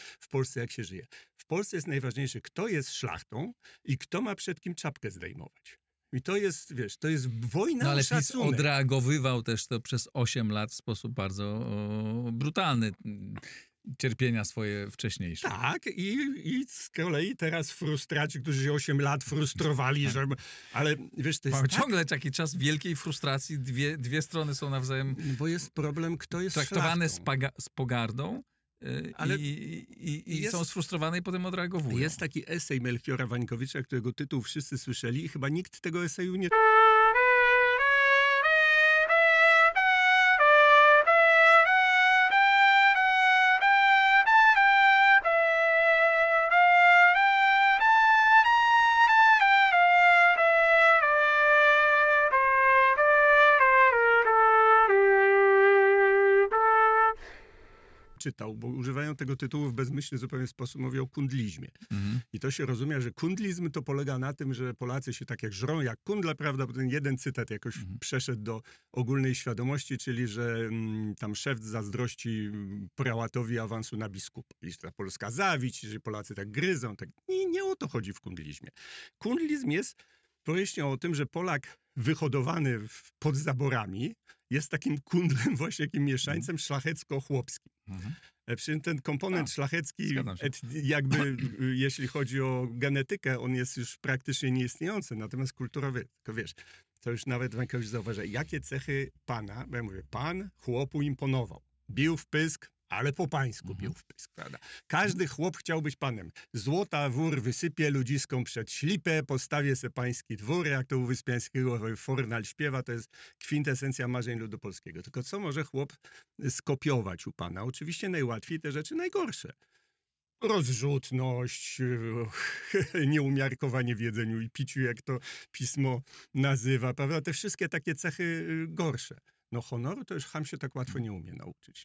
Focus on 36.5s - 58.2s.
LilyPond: \new Staff \with { instrumentName = "trumpet" } { \time 4/4 \tempo 4 = 93 a'4 b'4 cis''4 dis''4 | e''4 fis''4 d''4 e''4 | fis''4 g''4 fis''4 g''4 | a''8 g''4 e''2 f''8~ |
f''8 g''4 a''4 ais''4 a''8 | g''8 f''4 e''4 d''4.~ | d''8 c''4 d''4 c''8 ais'8 a'8~ | a'8 g'2~ g'8 a'4 | }